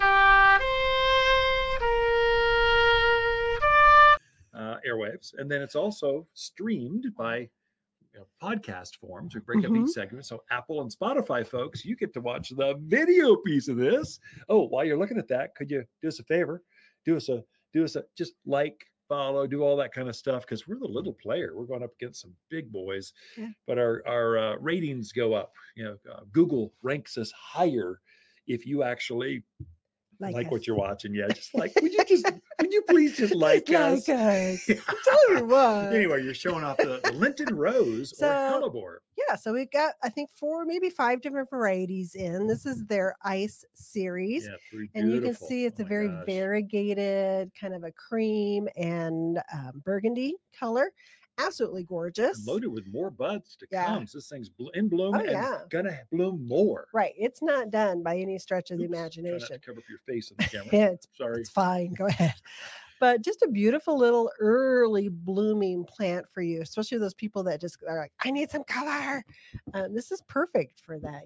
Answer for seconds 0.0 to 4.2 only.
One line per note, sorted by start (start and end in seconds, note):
0.00 0.59 G4
0.59 1.79 C5
1.80 3.60 A#4
3.61 4.17 D5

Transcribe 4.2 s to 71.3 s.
uh, airwaves, and then it's also streamed by podcast forms. We break up Mhm. each segment. So, Apple and Spotify folks, you get to watch the video piece of this. Oh, while you're looking at that, could you do us a favor? Do us a do us a just like follow do all that kind of stuff because we're the little player we're going up against some big boys Yeah. but our our uh, ratings go up you know uh, google ranks us higher if you actually like, us. what you're watching yeah just like would you just would you please just like us Like us. Tell everyone. anyway you're showing off the, the lenten rose So- or hellebore Yeah, so we've got I think four, maybe five different varieties in. This is their ice series. yeah And you can see it's Oh a very gosh. variegated kind of a cream and um, burgundy color. Absolutely gorgeous. And loaded with more buds to Yeah. come so this thing's in bloom Oh, and yeah. gonna bloom more Right. It's not done by any stretch of the Oops, to imagination. cover up your face on the camera Yeah, it's, sorry it's fine. Go ahead. But just a beautiful little early blooming plant for you, especially those people that just are like, I need some color. Um, this is perfect for that.